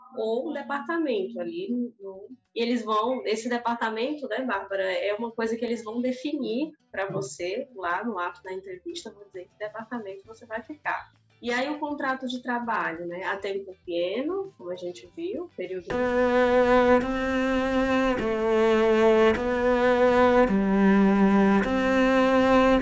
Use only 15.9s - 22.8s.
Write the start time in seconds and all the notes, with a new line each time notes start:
15.90 B3
17.01 C4
18.19 A3
19.35 B3
20.48 G3
21.64 C4